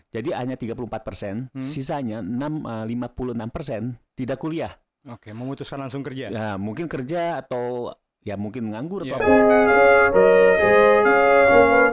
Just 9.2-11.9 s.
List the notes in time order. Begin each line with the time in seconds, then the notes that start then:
9.20 C4 G#4 D#5 G#5
9.48 F#5
9.66 C#5 F5
9.72 C#4
10.12 F#3 A#4 D#5
10.58 G#3 G#4 C5
11.04 C#4 C#5 F5
11.47 A#3 C#4
11.69 B4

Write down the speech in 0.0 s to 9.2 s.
Jadi hanya 34 persen, Hmm. sisanya 6, eh, 56 persen tidak kuliah. Oke, memutuskan langsung kerja. Ya, mungkin kerja atau ya mungkin nganggur atau Ya.